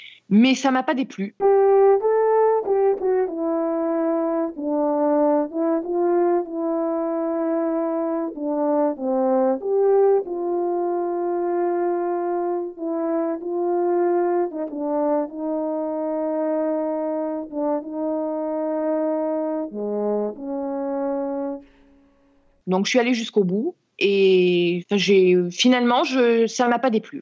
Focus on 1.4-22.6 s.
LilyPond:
\new Staff \with { instrumentName = "horn" } { \time 4/4 \tempo 4 = 95 g'4 a'4 g'8 fis'8 e'4~ | e'4 d'4. e'8 f'4 | e'2. d'4 | c'4 g'4 f'2~ |
f'2 e'4 f'4~ | f'8. dis'16 d'4 dis'2~ | dis'4. d'8 dis'2~ | dis'4 gis4 cis'2 | }